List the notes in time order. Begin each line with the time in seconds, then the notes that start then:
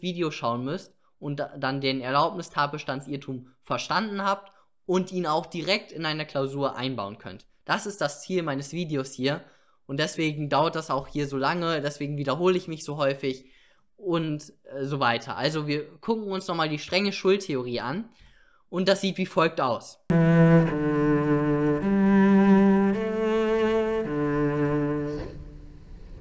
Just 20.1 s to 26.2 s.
20.10 E3
20.70 D3
21.81 G3
22.94 A3
24.05 D3